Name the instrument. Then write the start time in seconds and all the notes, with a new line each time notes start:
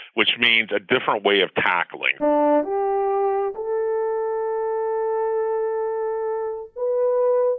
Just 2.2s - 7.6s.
horn
2.20 D4
2.63 G4
3.54 A4
6.76 B4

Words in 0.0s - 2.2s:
which means a different way of tackling.